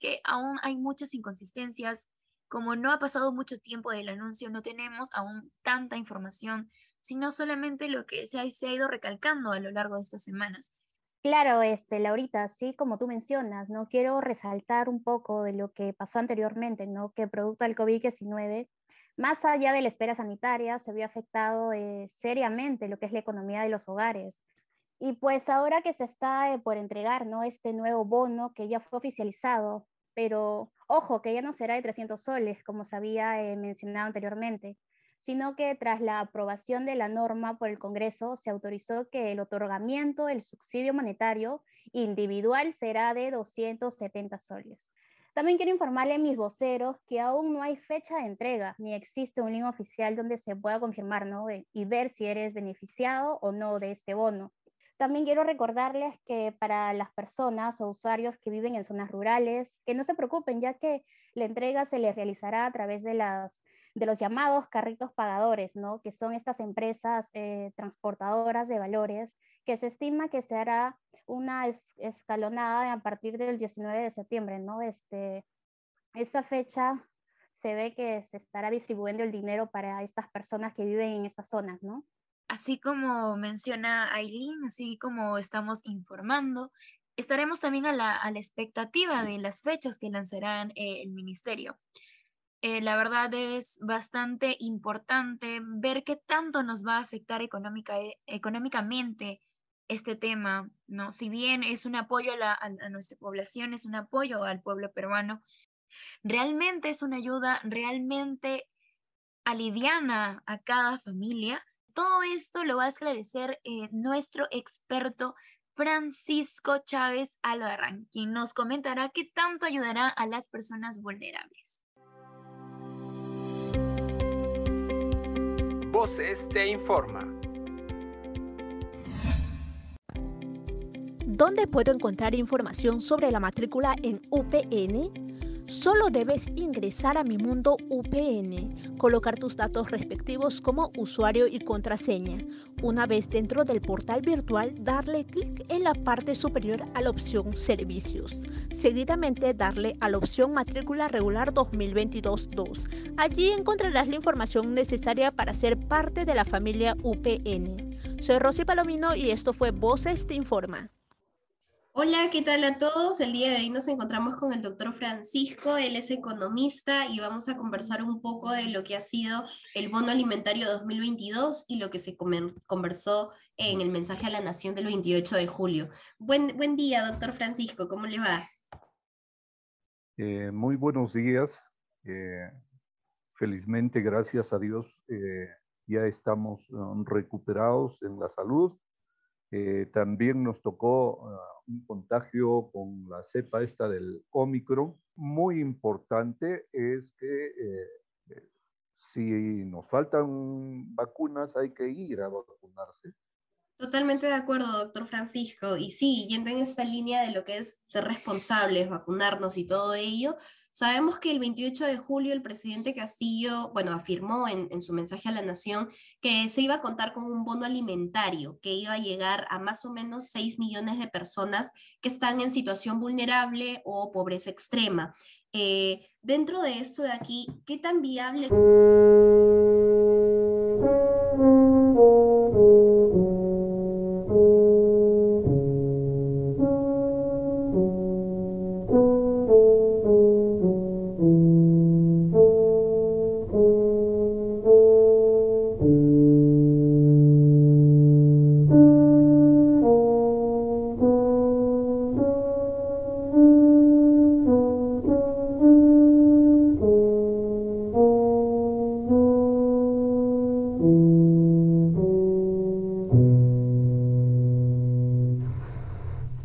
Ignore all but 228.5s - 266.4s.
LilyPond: \new Staff \with { instrumentName = "tuba" } { \time 4/4 \tempo 4 = 52 gis2 cis'8 c'8 ais8 gis8 | fis4 gis4 cis4 cis'4 | fis4 b8 a8 gis8 fis8 e4 | a4 gis4 a4 d4~ |
d4. d'4 ais4 b8~ | b8 cis'4 d'4 b8 cis'8 d'8~ | d'8 gis4 ais4 b4. | e4 fis4 b,2 | }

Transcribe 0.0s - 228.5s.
que aún hay muchas inconsistencias. Como no ha pasado mucho tiempo del anuncio, no tenemos aún tanta información, sino solamente lo que se ha, ido recalcando a lo largo de estas semanas. Claro, este, Laurita, sí, como tú mencionas, ¿no? Quiero resaltar un poco de lo que pasó anteriormente, ¿no? Que producto del COVID-19, más allá de la espera sanitaria, se vio afectado eh, seriamente lo que es la economía de los hogares. Y pues ahora que se está eh, por entregar, ¿no? Este nuevo bono que ya fue oficializado, pero ojo, que ya no será de 300 soles, como se había eh, mencionado anteriormente, sino que tras la aprobación de la norma por el Congreso se autorizó que el otorgamiento del subsidio monetario individual será de 270 soles. También quiero informarle a mis voceros que aún no hay fecha de entrega, ni existe un link oficial donde se pueda confirmar ¿no? Y ver si eres beneficiado o no de este bono. También quiero recordarles que para las personas o usuarios que viven en zonas rurales, que no se preocupen, ya que la entrega se les realizará a través de, las, de los llamados carritos pagadores, ¿no? que son estas empresas eh, transportadoras de valores, que se estima que se hará una es, escalonada a partir del 19 de septiembre. ¿no? Este, esta fecha se ve que se estará distribuyendo el dinero para estas personas que viven en estas zonas, ¿no? Así como menciona Aileen, así como estamos informando, estaremos también a la, expectativa de las fechas que lanzarán eh, el ministerio. Eh, la verdad es bastante importante ver qué tanto nos va a afectar económica, económicamente este tema, ¿no? Si bien es un apoyo a, nuestra población, es un apoyo al pueblo peruano, realmente es una ayuda, realmente aliviana a cada familia. Todo esto lo va a esclarecer eh, nuestro experto Francisco Chávez Albarrán, quien nos comentará qué tanto ayudará a las personas vulnerables. Voces te informa. ¿Dónde puedo encontrar información sobre la matrícula en UPN? Solo debes ingresar a Mi Mundo UPN, colocar tus datos respectivos como usuario y contraseña. Una vez dentro del portal virtual, darle clic en la parte superior a la opción Servicios. Seguidamente, darle a la opción Matrícula Regular 2022-2. Allí encontrarás la información necesaria para ser parte de la familia UPN. Soy Rosy Palomino y esto fue Voces Te Informa. Hola, ¿qué tal a todos? El día de hoy nos encontramos con el doctor Francisco, él es economista y vamos a conversar un poco de lo que ha sido el bono alimentario 2022 y lo que se conversó en el mensaje a la nación del 28 de julio. Buen, buen día, doctor Francisco, ¿cómo le va? Eh, muy buenos días. Eh, felizmente, gracias a Dios, eh, ya estamos recuperados en la salud eh, también nos tocó ah, un contagio con la cepa esta del Omicron. Muy importante es que eh, eh, si nos faltan vacunas hay que ir a vacunarse. Totalmente de acuerdo, doctor Francisco. Y sí, yendo en esta línea de lo que es ser responsables, vacunarnos y todo ello, Sabemos que el 28 de julio el presidente Castillo, bueno, afirmó en, su mensaje a la nación que se iba a contar con un bono alimentario que iba a llegar a más o menos 6 millones de personas que están en situación vulnerable o pobreza extrema. Eh, dentro de esto de aquí, ¿qué tan viable